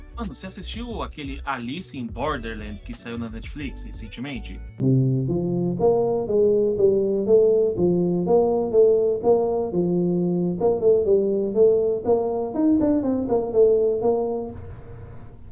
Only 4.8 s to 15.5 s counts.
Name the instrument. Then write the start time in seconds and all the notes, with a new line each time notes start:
tuba
4.80 C3
5.27 F3
5.79 A#3
6.27 G#3
6.78 G3
7.26 A3
7.77 F3
8.26 A#3
8.71 A3
9.23 A#3
9.72 F3
10.60 A#3
10.80 A3
11.05 G3
11.54 A3
12.05 A#3
12.54 D#4
12.80 D4
13.02 C4
13.28 A#3
13.53 A3
14.01 A#3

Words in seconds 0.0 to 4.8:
Mano, você assistiu aquele Alice in Borderland que saiu na Netflix recentemente?